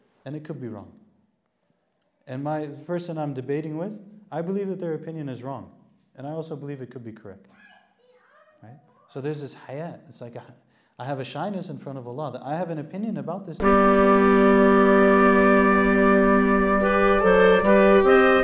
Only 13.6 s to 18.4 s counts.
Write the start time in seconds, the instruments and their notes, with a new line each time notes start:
13.60 bassoon G3, viola B3, clarinet G4, trumpet D5
16.81 viola G4, clarinet B4
17.20 bassoon F#3, viola A4, clarinet C5
17.62 bassoon G3, viola G4, clarinet B4
18.03 bassoon C4, clarinet C5, trumpet D#5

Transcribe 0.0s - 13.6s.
and it could be wrong. And my person I'm debating with, I believe that their opinion is wrong, and I also believe it could be correct. Right? So there's this hayat. It's like a, I have a shyness in front of Allah that I have an opinion about this